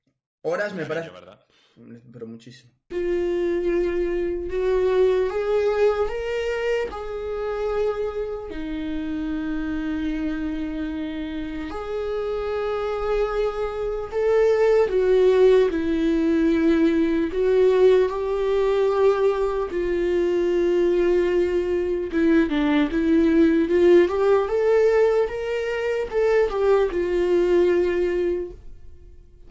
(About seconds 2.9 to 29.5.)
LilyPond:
\new Staff \with { instrumentName = "viola" } { \time 4/4 \tempo 4 = 75 f'2 fis'4 gis'4 | ais'4 gis'2 dis'4~ | dis'2. gis'4~ | gis'2 a'4 fis'4 |
e'2 fis'4 g'4~ | g'4 f'2. | e'8 d'8 e'4 f'8 g'8 a'4 | ais'4 a'8 g'8 f'2 | }